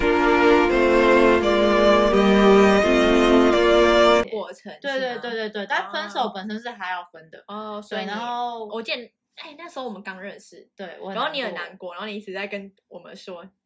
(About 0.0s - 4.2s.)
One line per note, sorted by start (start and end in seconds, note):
0.00 0.69 A#3
0.00 0.69 D4
0.00 2.10 F4
0.00 0.69 A#4
0.69 1.40 A3
0.69 1.39 C4
0.69 1.40 C5
1.40 2.11 G#3
1.40 2.81 A#3
1.40 2.13 D5
2.10 2.82 G3
2.10 2.81 G4
2.10 3.52 D#5
2.82 3.53 A3
2.82 3.53 C4
2.82 4.23 F4
3.52 4.23 A#3
3.52 4.24 A#3
3.52 4.22 D5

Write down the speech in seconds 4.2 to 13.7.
过程，对对对对对，但分哦手本身是还要分的。哦，所以对，然后我见，哎，那时候我们刚认识，对我，然后你很难过，然后你一直在跟我们说